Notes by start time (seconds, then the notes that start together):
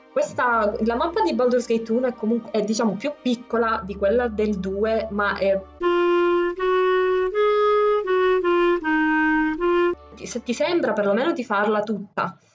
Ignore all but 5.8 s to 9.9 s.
5.80 F4
6.56 F#4
7.31 G#4
8.04 F#4
8.41 F4
8.81 D#4
9.57 F4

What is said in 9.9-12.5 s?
ti- se ti sembra perlomeno di farla tutta.